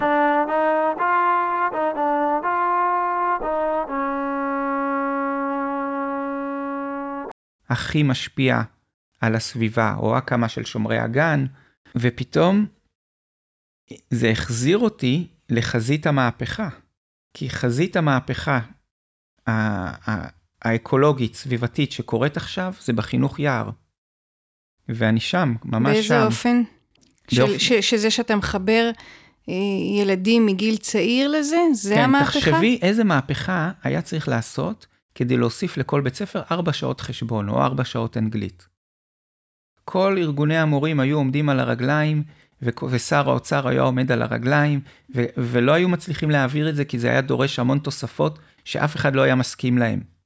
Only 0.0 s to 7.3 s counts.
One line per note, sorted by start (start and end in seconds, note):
0.00 0.47 D4
0.47 0.96 D#4
0.99 1.72 F4
1.72 1.95 D#4
1.95 2.42 D4
2.42 3.40 F4
3.42 3.87 D#4
3.87 7.29 C#4